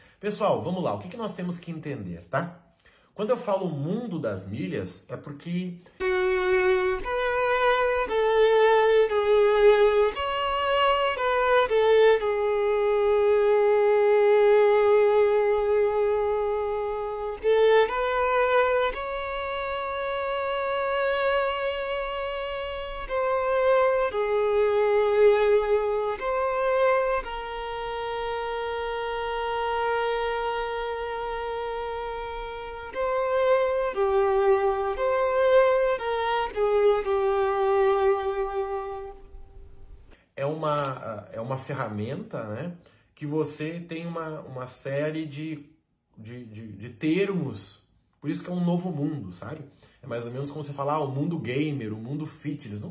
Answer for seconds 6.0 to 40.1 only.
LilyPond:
\new Staff \with { instrumentName = "violin" } { \time 4/4 \tempo 4 = 58 fis'4 b'4 a'4 gis'4 | cis''4 b'8 a'8 gis'2~ | gis'2. a'8 b'8~ | b'8 cis''2.~ cis''8~ |
cis''8 c''4 gis'2 c''8~ | c''8 ais'2.~ ais'8~ | ais'2 c''4 g'4 | c''4 ais'8 gis'8 g'2 | }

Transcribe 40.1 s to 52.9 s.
é uma, é uma ferramenta né, que você tem uma, uma série de, de, de, de termos, por isso que é um novo mundo, sabe? É mais ou menos como você falar, ah, o mundo gamer, o mundo fitness, não